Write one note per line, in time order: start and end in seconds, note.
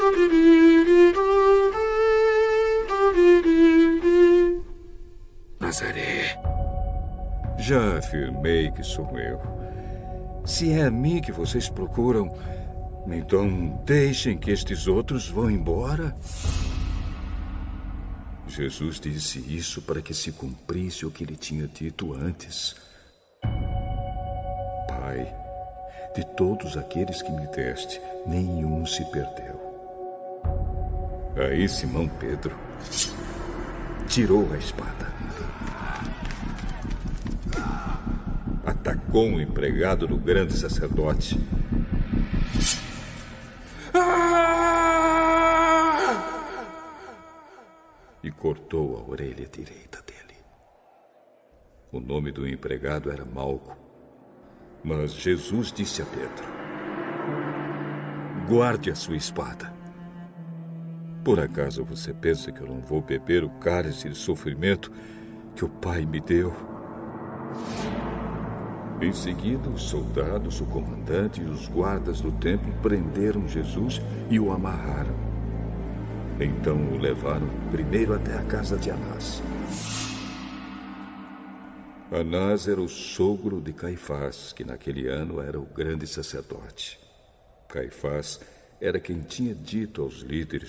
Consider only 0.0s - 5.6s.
0.00 0.14 G4
0.15 0.30 F4
0.30 0.85 E4
0.85 1.14 F4
1.14 1.71 G4
1.73 2.87 A4
2.88 3.14 G4
3.14 3.42 F4
3.43 4.00 E4
4.02 4.59 F4